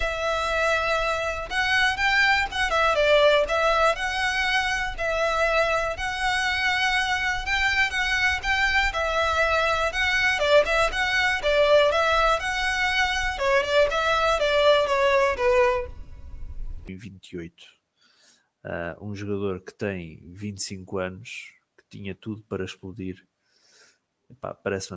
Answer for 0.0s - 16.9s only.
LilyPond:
\new Staff \with { instrumentName = "violin" } { \time 4/4 \tempo 4 = 121 e''2. fis''4 | g''4 fis''8 e''8 d''4 e''4 | fis''2 e''2 | fis''2. g''4 |
fis''4 g''4 e''2 | fis''4 d''8 e''8 fis''4 d''4 | e''4 fis''2 cis''8 d''8 | e''4 d''4 cis''4 b'4 | }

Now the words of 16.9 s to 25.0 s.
em 28. Uh, ah, um jogador que tem 25 anos, que tinha tudo para explodir, parece-me